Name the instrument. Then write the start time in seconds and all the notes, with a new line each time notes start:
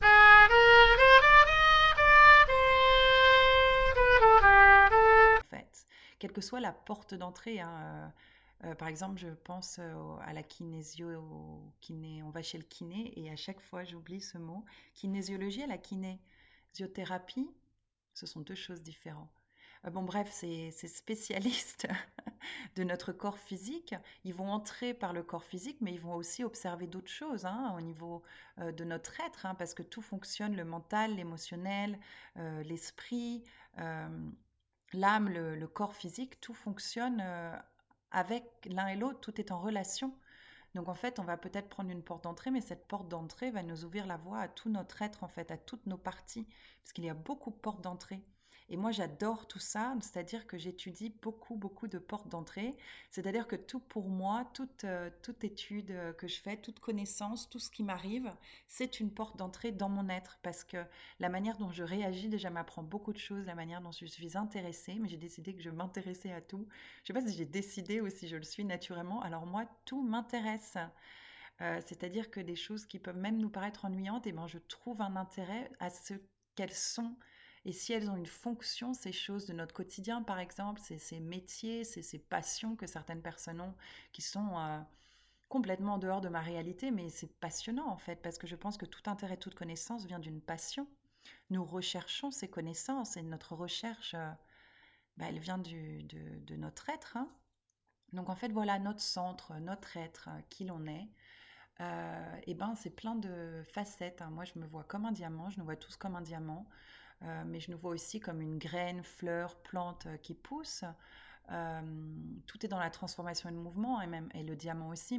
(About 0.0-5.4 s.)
oboe
0.02 G#4
0.49 A#4
0.97 C5
1.21 D5
1.45 D#5
1.96 D5
2.47 C5
3.95 B4
4.20 A4
4.41 G4
4.90 A4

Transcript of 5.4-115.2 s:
fait. Quelle que soit la porte d'entrée. Hein, euh, euh, par exemple, je pense euh, à la kinésio, kiné, on va chez le kiné et à chaque fois j'oublie ce mot. Kinésiologie et la kinésiothérapie, ce sont deux choses différentes. Euh, bon, bref, ces, spécialistes de notre corps physique, ils vont entrer par le corps physique, mais ils vont aussi observer d'autres choses hein, au niveau euh, de notre être, hein, parce que tout fonctionne, le mental, l'émotionnel, euh, l'esprit, l'âme, le, corps physique, tout fonctionne avec l'un et l'autre, tout est en relation. Donc en fait, on va peut-être prendre une porte d'entrée, mais cette porte d'entrée va nous ouvrir la voie à tout notre être, en fait, à toutes nos parties, parce qu'il y a beaucoup de portes d'entrée. Et moi, j'adore tout ça, c'est-à-dire que j'étudie beaucoup, beaucoup de portes d'entrée. C'est-à-dire que tout pour moi, toute, euh, toute étude euh, que je fais, toute connaissance, tout ce qui m'arrive, c'est une porte d'entrée dans mon être. Parce que la manière dont je réagis déjà m'apprend beaucoup de choses, la manière dont je suis intéressée, mais j'ai décidé que je m'intéressais à tout. Je ne sais pas si j'ai décidé ou si je le suis naturellement. Alors moi, tout m'intéresse. Euh, c'est-à-dire que des choses qui peuvent même nous paraître ennuyantes, et eh ben, je trouve un intérêt à ce qu'elles sont et si elles ont une fonction, ces choses de notre quotidien, par exemple, ces, métiers, ces, ces, passions que certaines personnes ont, qui sont euh, complètement en dehors de ma réalité, mais c'est passionnant en fait, parce que je pense que tout intérêt, toute connaissance vient d'une passion. Nous recherchons ces connaissances et notre recherche, euh, bah, elle vient de, notre être. Hein. Donc en fait, voilà notre centre, notre être, euh, qui l'on est. et ben c'est plein de facettes. Hein. Moi, je me vois comme un diamant, je nous vois tous comme un diamant. Euh, mais je nous vois aussi comme une graine, fleur, plante euh, qui pousse. Euh, tout est dans la transformation et le mouvement, et, même, et le diamant aussi,